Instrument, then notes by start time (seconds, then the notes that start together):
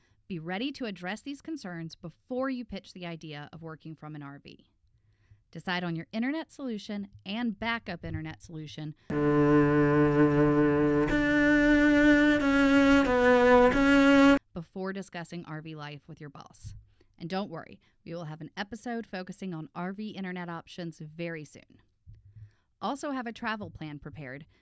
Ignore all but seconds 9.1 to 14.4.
cello
9.10 D3
11.09 D4
12.40 C#4
13.05 B3
13.73 C#4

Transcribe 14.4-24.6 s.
before discussing RV life with your boss. And don't worry, we will have an episode focusing on RV internet options very soon. Also, have a travel plan prepared